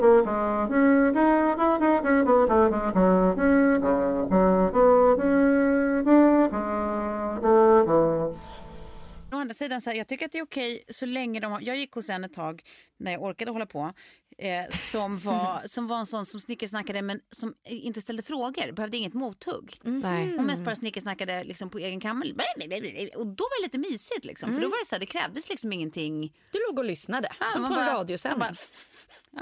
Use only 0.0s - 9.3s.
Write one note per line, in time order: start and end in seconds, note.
0.00 0.22 A#3
0.25 0.68 G#3
0.68 1.13 C#4
1.13 1.57 D#4
1.57 1.79 E4
1.79 2.02 D#4
2.03 2.24 C#4
2.24 2.47 B3
2.48 2.70 A3
2.70 2.92 G#3
2.93 3.35 F#3
3.35 3.80 C#4
3.81 4.26 C#3
4.30 4.72 F#3
4.72 5.16 B3
5.16 6.04 C#4
6.04 6.49 D4
6.51 7.41 G#3
7.41 7.85 A3
7.85 8.30 E3